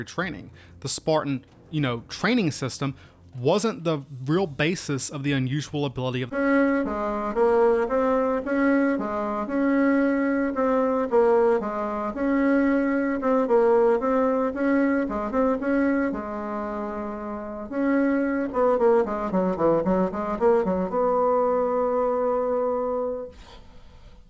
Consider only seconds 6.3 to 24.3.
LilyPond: \new Staff \with { instrumentName = "bassoon" } { \time 4/4 \tempo 4 = 113 cis'4 gis4 ais4 c'4 | cis'4 gis4 cis'2 | c'4 ais4 gis4 cis'4~ | cis'4 c'8 ais4 c'4 cis'8~ |
cis'8 gis8 c'8 cis'4 gis4.~ | gis4. cis'4. b8 ais8 | gis8 fis8 e8 fis8 gis8 ais8 fis8 b8~ | b1 | }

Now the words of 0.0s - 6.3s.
training, the Spartan, you know, training system wasn't the real basis of the unusual ability of